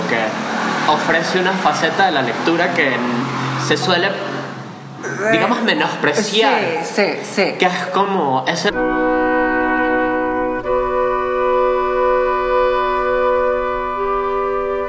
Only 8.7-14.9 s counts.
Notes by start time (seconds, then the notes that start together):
8.70 B2 D#4 F#4 B4
10.62 B3 F#4 B4 D5
13.95 G4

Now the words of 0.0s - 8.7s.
que ofrece una faceta de la lectura que se suele, digamos, menospreciar Sí, sí, sí. que es como ese